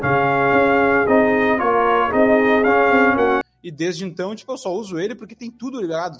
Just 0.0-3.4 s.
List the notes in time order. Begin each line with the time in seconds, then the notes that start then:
0.00 C#3 C#4 G#4 F5
0.52 C#4
1.07 C4 D#4 D#5
1.58 A#3 F4 A#4 C#5
2.07 C4 D#4 G#4 D#5
2.63 C#4 F5
2.90 C4
3.15 A#3 F#4 F#5